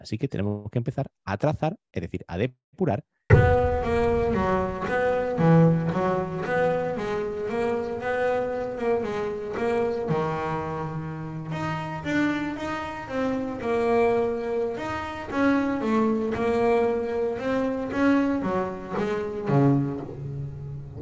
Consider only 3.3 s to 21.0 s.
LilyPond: \new Staff \with { instrumentName = "double bass" } { \time 4/4 \tempo 4 = 115 b4 ais4 fis4 b4 | e4 fis4 b4 gis4 | ais4 b4. ais8 gis4 | ais4 dis2~ dis8. dis'16~ |
dis'8. d'4 dis'4 c'4 ais16~ | ais2 dis'4 cis'4 | a4 ais2 c'4 | cis'4 fis4 gis4 cis4 | }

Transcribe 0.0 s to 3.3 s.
Así que tenemos que empezar a trazar, es decir, a depurar,